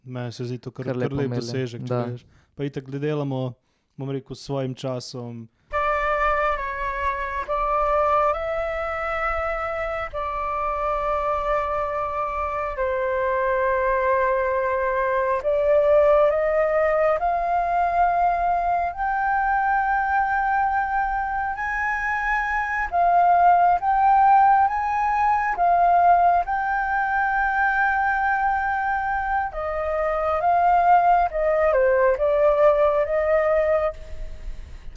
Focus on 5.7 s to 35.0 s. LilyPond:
\new Staff \with { instrumentName = "flute" } { \time 4/4 \tempo 4 = 68 d''4 cis''4 d''4 e''4~ | e''4 d''2. | c''2. d''4 | dis''4 f''2 g''4~ |
g''2 gis''4. f''8~ | f''8 g''4 gis''4 f''4 g''8~ | g''2. dis''4 | f''4 dis''8 c''8 d''4 dis''4 | }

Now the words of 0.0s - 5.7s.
Meni se zdi to kar, Kar kar lep imeli, dosežek. če. Pa itek, da delamo, bom rekel, s svojim časom,